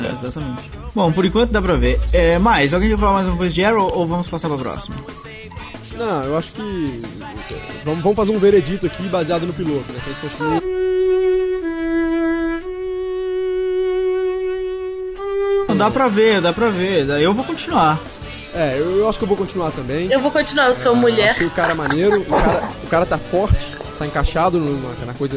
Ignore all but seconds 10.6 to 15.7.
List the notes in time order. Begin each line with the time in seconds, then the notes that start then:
10.60 F#4
11.61 E4
12.61 F#4
15.17 G4